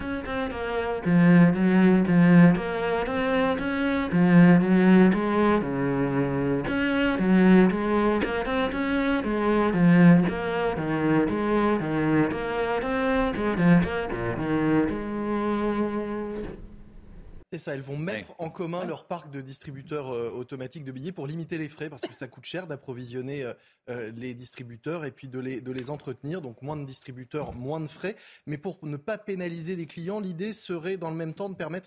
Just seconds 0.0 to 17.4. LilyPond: \new Staff \with { instrumentName = "cello" } { \time 4/4 \tempo 4 = 117 cis'8 c'8 ais4 f4 fis4 | f4 ais4 c'4 cis'4 | f4 fis4 gis4 cis4~ | cis4 cis'4 fis4 gis4 |
ais8 c'8 cis'4 gis4 f4 | ais4 dis4 gis4 dis4 | ais4 c'4 gis8 f8 ais8 ais,8 | dis4 gis2. | }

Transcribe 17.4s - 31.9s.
C'est ça, elles vont mettre Ouais. en commun leur parc de distributeurs euh, automatiques de billets pour limiter les frais, parce que ça coûte cher d'approvisionner euh, les distributeurs et puis de les, de les entretenir. Donc moins de distributeurs, moins de frais. Mais pour ne pas pénaliser les clients, l'idée serait dans le même temps de permettre